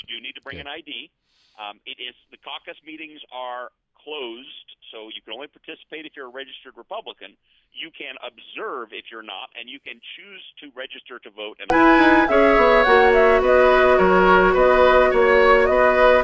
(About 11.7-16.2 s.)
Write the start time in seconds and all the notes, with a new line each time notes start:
11.70 E4 B4 G#5
11.98 D#4
12.27 C#4 G#4 C#5 E5
12.56 B3
12.83 A#3 F#4 F#5
13.13 E5
13.41 B3 B4 D#5
13.97 F#3 A#4 C#5
14.53 B3 B4 D#5
15.10 A#3 C#5
15.65 B3 B4 D#5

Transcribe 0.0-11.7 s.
you do need to bring an ID. Um, it is the caucus meetings are closed, so you can only participate if you're a registered Republican. You can observe if you're not, and you can choose to register to vote and